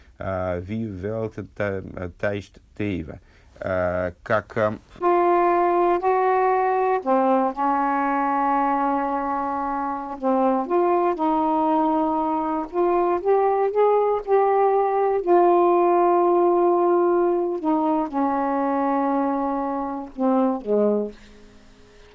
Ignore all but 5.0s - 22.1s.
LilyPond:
\new Staff \with { instrumentName = "saxophone" } { \time 4/4 \tempo 4 = 119 f'2 fis'2 | c'4 cis'2.~ | cis'2~ cis'16 c'4 f'8.~ | f'16 dis'2. f'8.~ |
f'16 g'4 gis'4 g'4.~ g'16~ | g'16 f'2.~ f'8.~ | f'4 dis'4 cis'2~ | cis'2 c'4 gis4 | }